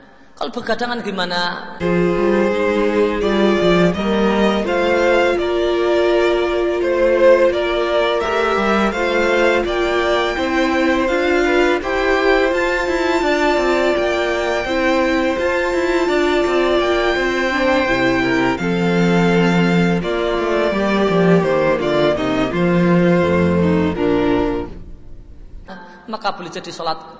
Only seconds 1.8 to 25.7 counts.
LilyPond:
<<
  \new Staff \with { instrumentName = "violin" } { \time 4/4 \tempo 4 = 84 c''2 d''4 dis''4 | f''4 d''2 c''4 | d''4 e''4 f''4 g''4~ | g''4 f''4 g''4 a''4~ |
a''4 g''2 a''4~ | a''4 g''2~ g''8 f''8~ | f''4. d''2 c''8 | d''8 dis''8 c''2 ais'4 | }
  \new Staff \with { instrumentName = "violin" } { \time 4/4 gis'2. ais'4 | c''4 ais'2 c''4 | ais'2 c''4 d''4 | c''4. b'8 c''2 |
d''2 c''2 | d''4. c''4. ais'8 a'8~ | a'4. f'4 g'4. | f'8 dis'8 f'4. dis'8 d'4 | }
  \new Staff \with { instrumentName = "viola" } { \time 4/4 f'4 dis'4 f'4 ais4 | f'1~ | f'4 g'4 f'2 | e'4 f'4 g'4 f'4~ |
f'2 e'4 f'4~ | f'2 d'8 e'4 c'8~ | c'4. ais2~ ais8~ | ais2 a4 f4 | }
  \new Staff \with { instrumentName = "cello" } { \time 4/4 f8 g8 gis4 g8 f8 g4 | a4 ais2 a4 | ais4 a8 g8 a4 ais4 | c'4 d'4 e'4 f'8 e'8 |
d'8 c'8 ais4 c'4 f'8 e'8 | d'8 c'8 ais8 c'4 c4 f8~ | f4. ais8 a8 g8 f8 dis8 | d8 c8 f4 f,4 ais,4 | }
>>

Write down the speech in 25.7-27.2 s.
Maka boleh jadi sholat